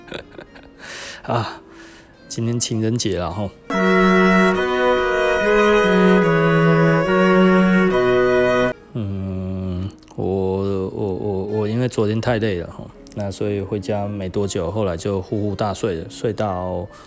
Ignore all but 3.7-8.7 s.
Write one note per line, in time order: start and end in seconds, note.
3.70 4.55 F#3
3.70 5.40 F#4
3.70 4.56 A#4
3.70 4.53 E5
4.54 4.97 B3
4.54 7.06 B4
4.54 6.21 D#5
4.98 5.40 A#3
5.40 5.82 G#3
5.40 7.03 G#4
5.83 6.22 F#3
6.22 7.05 E3
6.22 7.89 C#5
7.03 7.89 F#3
7.03 8.70 F#4
7.03 7.90 A#4
7.90 8.72 B2
7.90 8.72 B4
7.90 8.72 D#5